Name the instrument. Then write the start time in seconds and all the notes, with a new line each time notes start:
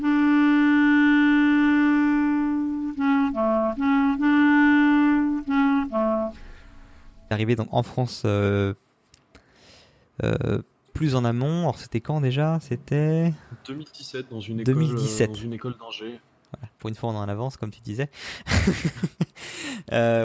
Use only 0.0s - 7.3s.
clarinet
0.00 D4
2.94 C#4
3.32 A3
3.76 C#4
4.17 D4
5.44 C#4
5.89 A3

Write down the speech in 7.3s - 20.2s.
arrivé donc, en France plus en amont. Alors c'était quand déjà? C'était 2017 dans une école, 2017. dans une école d'Angers. Pour une fois, on en avance, comme tu disais. euh,